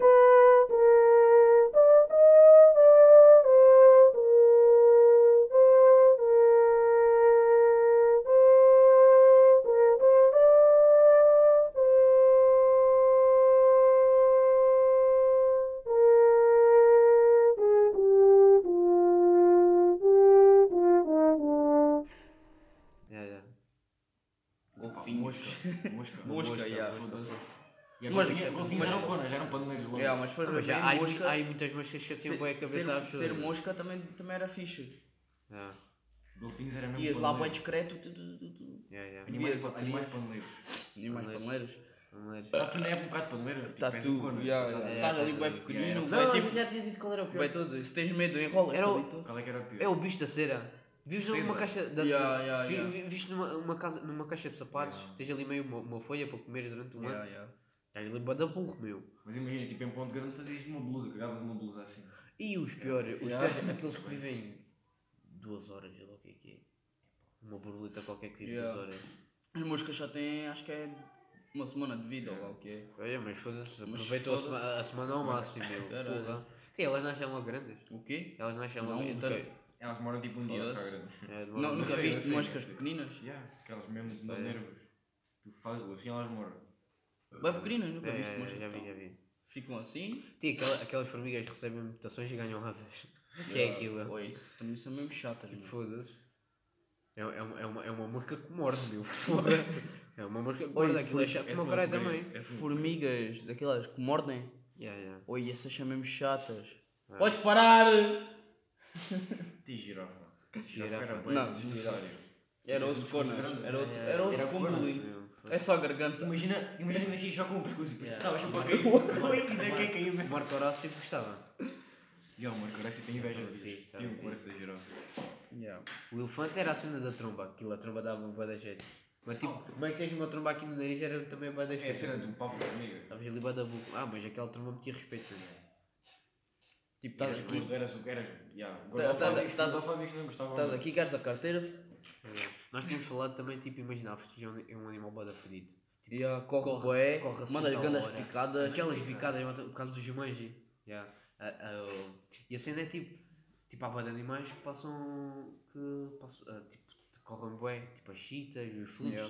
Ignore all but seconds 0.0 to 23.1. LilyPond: \new Staff \with { instrumentName = "horn" } { \time 4/4 \tempo 4 = 87 b'4 ais'4. d''8 dis''4 | d''4 c''4 ais'2 | c''4 ais'2. | c''2 ais'8 c''8 d''4~ |
d''4 c''2.~ | c''2. ais'4~ | ais'4. gis'8 g'4 f'4~ | f'4 g'4 f'8 dis'8 d'4 | }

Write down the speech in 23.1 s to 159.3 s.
Yeah, yeah. Ah, Golfinhos. Mosca. Mosca. Mosca, yeah. Foda-se. E Mas- golfinhos golfinhos mas- eram conas, eram paneleiros logo. Yeah, mas foi Ah, mas já há, mosca. há muitas moscas que tinham bem a cabeça ser, pessoas. ser mosca também, também era fixe. Yeah, Golfinhos eram mesmo Ias lá bem discreto, tu, tu, tu, tu. yeah, yeah. Animais, pa- animais paneleiros. Animais Paneleiros. paneleiros. Vamos ler. Tá tu na época um bocado paneleiro. Está tu, estás ali bem pequenino, Não, tipo, já tinha dito qual era o pior. todo. Se tens medo, enrolas Era o-. Qual é que era o pior? É o bicho da cera. Vives numa caixa da Yeah, yeah, vi- yeah. vi- Viste numa, uma casa, numa caixa de sapatos, Yeah. tens ali meio uma, uma folha para comer durante um Yeah, ano. yeah. Estás ali bué da burro, meu. Mas imagina, tipo, em ponto grande fazias uma blusa, cagavas uma blusa assim. E os piores, os Yeah. piores, aqueles que vivem duas horas, sei lá o que é que é. Uma borboleta qualquer que vive Yeah. duas horas. As moscas só têm, acho que é uma semana de vida ou lá o que é. Olha, mas foda-se, Mas aproveitou a, foda-se. sema- a semana ao máximo, meu. Caralho. Porra. Sim, elas nascem logo grandes. O quê? Elas nascem logo Não, grandes. tanto- Elas moram tipo um dia ficar grandes. É, Não, nunca sei, viste eu sei, moscas sei. pequeninas? Yeah, aquelas mesmo de É. nervos. Tu fazes assim elas moram. Bem pequeninas, nunca É, viste é, moscas. já vi, então. já vi. Ficam assim. Aquela, aquelas formigas que recebem mutações e ganham asas. Que é aquilo? Oi, isso também são mesmo chatas. Tipo, foda-se. É, é, uma, é, uma, é uma mosca que morde, meu. É uma mosca que Oi, morde. Aquilo é chato é como só caralho também. É assim. Formigas, daquelas que mordem. Yeah, yeah. Oi, essas são mesmo chatas. Ah. Podes parar! Tem girafa. Girafa. era bem Não, desnecessário. Era Tinhas outro conas. Era outro, É, era outro era com. É só a garganta. Imagina, imagina que nascias só com o pescoço e depois Yeah. estavas sempre a cair. Oi, ainda quer cair O mesmo. Marco Horácio sempre gostava. E o Marco Horácio tem inveja disso. Tem o corpo da girafa. Yeah. O elefante era a cena da tromba. Aquilo, a tromba dava um bué da jeito. Mas tipo, como é que tens uma tromba aqui no nariz era também bué da É a cena do papo amiga. Estavas ali bué da boca. Ah, mas aquela tromba metia respeito. né? Tipo, estás Eras aqui, gordo, eras. eras yeah, Tá- gordofóbicos, estás- gordofóbicos não gostavam. estás aqui, queres a carteira? Nós tínhamos falado também, tipo, imagina, a é um, é um animal bué da fedido. Tipo, Yeah, corre, corre- corre assim manda grandes picadas. Aquelas picadas por causa do Jumanji. Yeah. Ah, ah. E a cena é tipo, tipo há bué de animais que passam, que passam, ah, tipo, correm bué, tipo as chitas, os felinos Yeah.